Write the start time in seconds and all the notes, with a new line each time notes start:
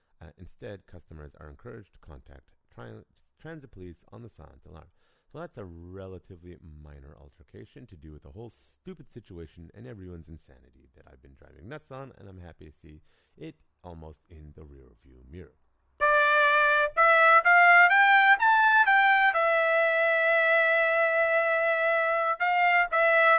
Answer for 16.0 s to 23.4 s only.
16.00 D5
16.96 E5
17.44 F5
17.89 G5
18.39 A5
18.86 G5
19.33 E5
22.39 F5
22.91 E5